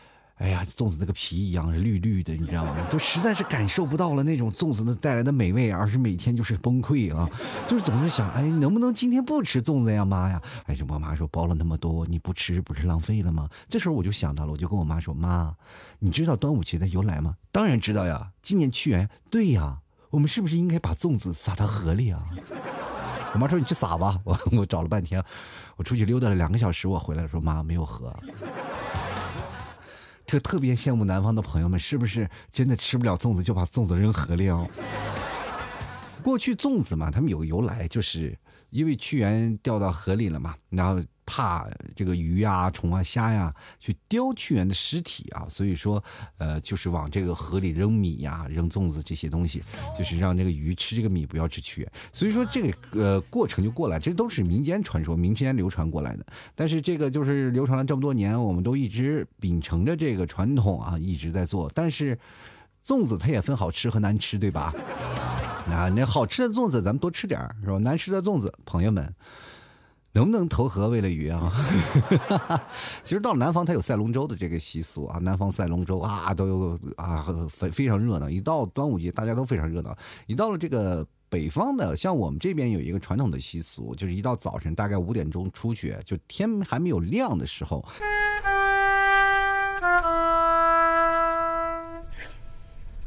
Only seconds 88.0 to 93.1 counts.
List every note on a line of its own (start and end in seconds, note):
88.00 88.40 G#4
88.43 89.81 G4
89.81 90.01 F4
90.01 92.02 E4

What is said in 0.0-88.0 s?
哎呀，粽子那个皮一样绿绿的，你知道吗？就实在是感受不到了那种粽子的带来的美味，而是每天就是崩溃啊！就是总是想，哎，能不能今天不吃粽子呀，妈呀？哎，这我妈说包了那么多，你不吃不是浪费了吗？这时候我就想到了，我就跟我妈说，妈，你知道端午节的由来吗？当然知道呀，今年屈原。对呀，我们是不是应该把粽子撒到河里啊？我妈说你去撒吧。我 我找了半天，我出去溜达了两个小时，我回来说妈没有河。就特别羡慕南方的朋友们，是不是真的吃不了粽子就把粽子扔河里哦？过去粽子嘛，他们有个由来，就是因为屈原掉到河里了嘛，然后。怕这个鱼啊、虫啊、虾呀去叼屈原的尸体啊，所以说，呃，就是往这个河里扔米呀、扔粽子这些东西，就是让这个鱼吃这个米，不要吃屈原。所以说这个呃过程就过来，这都是民间传说、民间流传过来的。但是这个就是流传了这么多年，我们都一直秉承着这个传统啊，一直在做。但是粽子它也分好吃和难吃，对吧？啊，那好吃的粽子咱们多吃点儿是吧？难吃的粽子，朋友们。能不能投河喂了鱼啊？其实到南方，它有赛龙舟的这个习俗啊。南方赛龙舟啊，都有啊，非非常热闹。一到端午节，大家都非常热闹。一到了这个北方的，像我们这边有一个传统的习俗，就是一到早晨大概五点钟出去，就天还没有亮的时候，